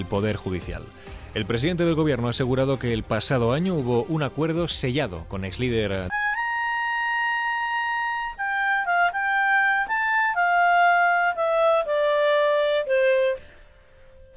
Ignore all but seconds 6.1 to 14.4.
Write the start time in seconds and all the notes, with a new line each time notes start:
6.10 G#5
6.34 A#5
8.37 G5
8.85 F5
9.12 G5
9.87 A5
10.34 F5
11.35 E5
11.85 D5
12.86 C5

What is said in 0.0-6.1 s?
Poder Judicial. El presidente del gobierno ha asegurado que el pasado año hubo un acuerdo sellado con ex líder